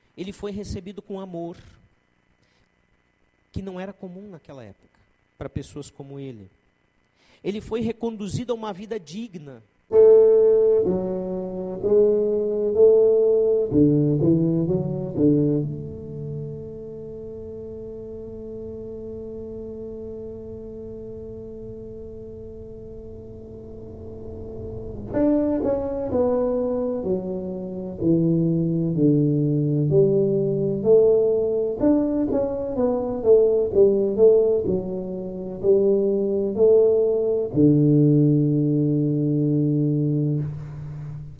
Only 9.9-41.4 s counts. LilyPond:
\new Staff \with { instrumentName = "tuba" } { \time 4/4 \tempo 4 = 63 a4 fis4 gis4 a4 | d8 e8 fis8 d8 a2~ | a1~ | a1 |
d'8 cis'8 b4 fis4 e4 | d4 g4 a4 d'8 cis'8 | b8 a8 g8 a8 fis4 g4 | a4 d2. | }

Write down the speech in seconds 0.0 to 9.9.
ele foi recebido com amor, que não era comum naquela época para pessoas como ele. Ele foi reconduzido a uma vida digna